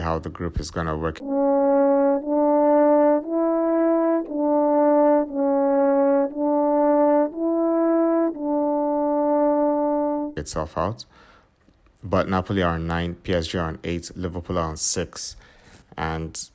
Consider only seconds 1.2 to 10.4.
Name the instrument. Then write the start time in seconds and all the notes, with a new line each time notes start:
horn
1.20 C#4
2.21 D4
3.22 E4
4.28 D4
5.28 C#4
6.30 D4
7.32 E4
8.34 D4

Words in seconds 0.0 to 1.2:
how the group is gonna work